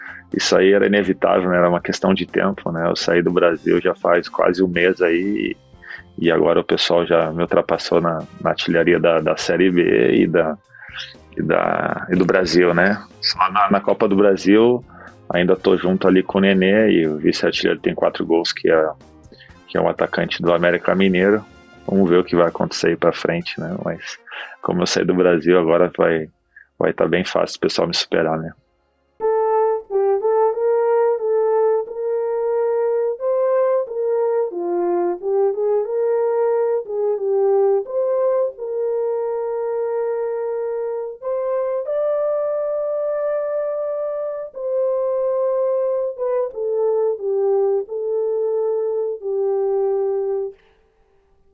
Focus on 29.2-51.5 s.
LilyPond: \new Staff \with { instrumentName = "horn" } { \time 4/4 \tempo 4 = 90 a'4 g'8 a'8 ais'4 a'4 | ais'2 c''4 ais'4 | f'4 g'8 gis'8 ais'4. gis'8 | g'4 c''4 ais'2~ |
ais'2 c''4 d''4~ | d''2. c''4~ | c''4. b'8 a'4 g'4 | a'2 g'2 | }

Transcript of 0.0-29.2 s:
isso aí era inevitável, né? Era uma questão de tempo, né? Eu saí do Brasil já faz quase um mês aí e, e agora o pessoal já me ultrapassou na, na artilharia da, da Série B e, da, e, da, e do Brasil, né? Só na, na Copa do Brasil ainda tô junto ali com o Nenê e o vice-artilheiro tem quatro gols, que é, que é um atacante do América Mineiro. Vamos ver o que vai acontecer aí para frente, né? Mas como eu saí do Brasil, agora vai vai estar tá bem fácil o pessoal me superar, né?